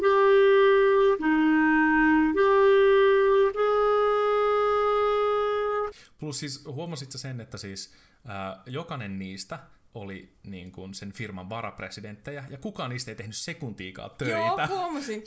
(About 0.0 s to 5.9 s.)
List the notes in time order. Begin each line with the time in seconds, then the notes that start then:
0.00 G4
1.19 D#4
2.34 G4
3.54 G#4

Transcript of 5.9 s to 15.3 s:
Plus siis huomasitko sen, että siis äh, jokainen niistä oli niin kuin sen firman varapresidenttejä, ja kukaan niistä ei tehnyt sekuntiikaan töitä. Joo, huomasin.